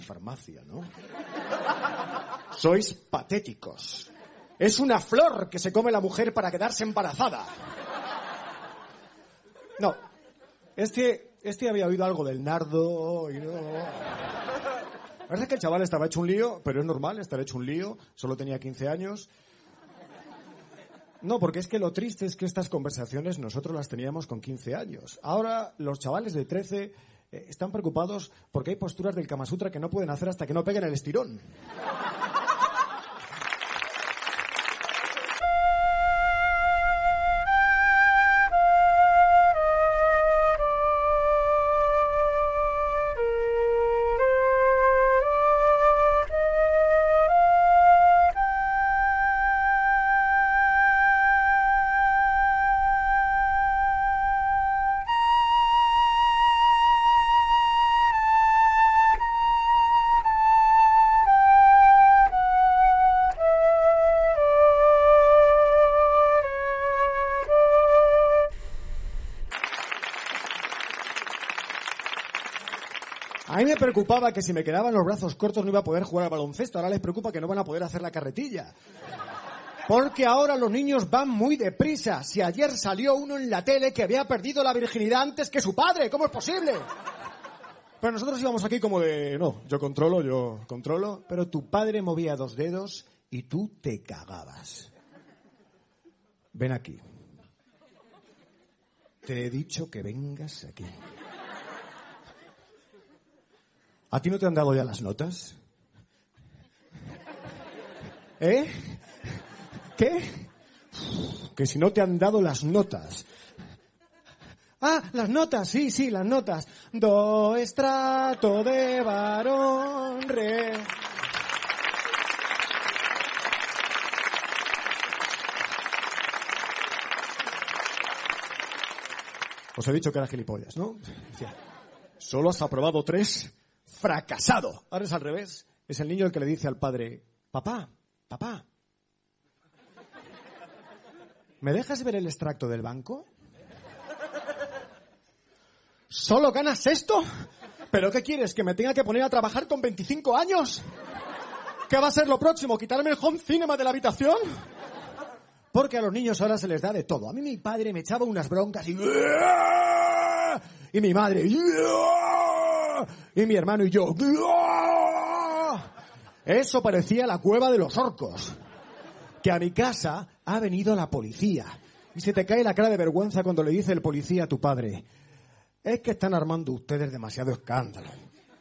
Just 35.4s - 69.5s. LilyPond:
\new Staff \with { instrumentName = "flute" } { \time 4/4 \tempo 4 = 58 f''2 g''4 f''4 | dis''4 d''2~ d''8 ais'8~ | ais'8 c''4 d''4 dis''4 f''8~ | f''8 g''2.~ g''8~ |
g''2. ais''4~ | ais''2 a''4 ais''4 | a''4 g''4 fis''4 e''4 | d''2 cis''4 d''4 | }